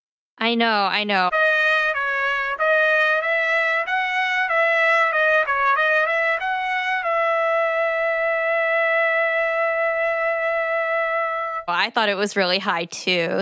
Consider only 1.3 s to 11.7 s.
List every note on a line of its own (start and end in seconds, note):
1.31 1.94 D#5
1.94 2.57 C#5
2.59 3.21 D#5
3.21 3.85 E5
3.86 4.49 F#5
4.49 5.12 E5
5.12 5.44 D#5
5.46 5.76 C#5
5.76 6.06 D#5
6.06 6.38 E5
6.40 7.03 F#5
7.03 11.66 E5